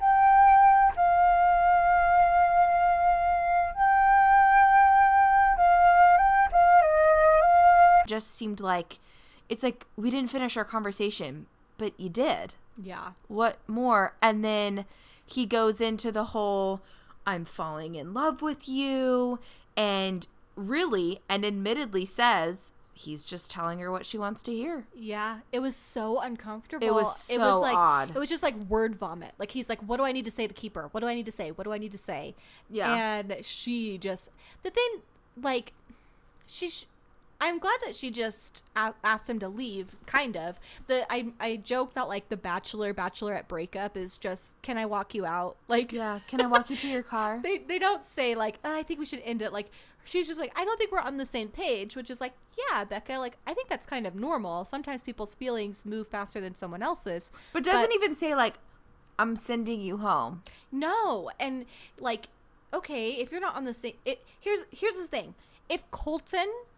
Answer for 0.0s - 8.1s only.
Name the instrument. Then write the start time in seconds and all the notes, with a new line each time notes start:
flute
0.00 G5
0.96 F5
3.74 G5
5.57 F5
6.17 G5
6.52 F5
6.82 D#5
7.41 F5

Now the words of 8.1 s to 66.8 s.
just seemed like it's like we didn't finish our conversation, but you did. yeah What more? And then he goes into the whole I'm falling in love with you and really and admittedly says he's just telling her what she wants to hear. yeah it was so uncomfortable It was it was so like odd. it was just like word vomit like he's like what do i need to say to keep her what do i need to say what do i need to say Yeah. and she just the thing like she sh- i'm glad that she just a- asked him to leave kind of the i i joke that like the bachelor bachelorette breakup is just can i walk you out like Yeah. Can I walk you to your car? they they don't say like "Uh, i think we should end it like she's just like i don't think we're on the same page which is like yeah becca like i think that's kind of normal sometimes people's feelings move faster than someone else's But doesn't even say like I'm sending you home. No, and like, okay, if you're not on the same, it here's here's the thing: if Colton